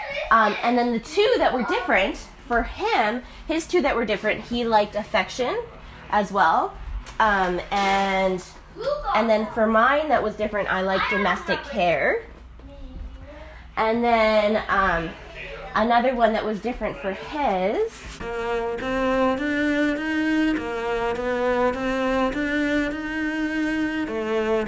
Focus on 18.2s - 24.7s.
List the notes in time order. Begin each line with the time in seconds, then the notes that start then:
18.20 A#3
18.81 C4
19.38 D4
19.96 D#4
20.57 A#3
21.15 B3
21.73 C4
22.33 D4
22.91 D#4
24.07 A3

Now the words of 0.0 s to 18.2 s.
Um, and then the two that were different for him, his two that were different, he liked affection as well. Um, and and then for mine that was different, I like domestic care. And then um, another one that was different for his,